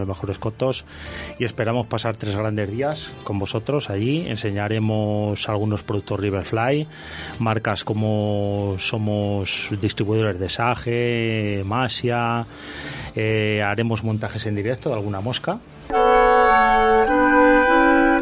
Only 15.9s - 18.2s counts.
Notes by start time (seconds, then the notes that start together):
15.90 B3 A4 C#5 F#5
16.48 A3
17.04 B3 D4 B4 G5
17.66 C#4 E4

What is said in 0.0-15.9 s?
de los mejores cotos y esperamos pasar tres grandes días con vosotros allí. Enseñaremos algunos productos Riverfly, marcas como somos distribuidores de Sage, Masia, eh, haremos montajes en directo de alguna mosca,